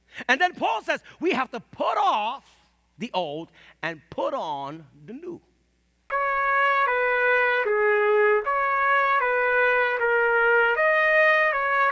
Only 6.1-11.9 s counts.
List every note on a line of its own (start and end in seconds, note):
6.10 6.87 C#5
6.87 7.64 B4
7.65 8.43 G#4
8.45 9.20 C#5
9.20 9.98 B4
9.99 10.76 A#4
10.76 11.52 D#5
11.52 11.91 C#5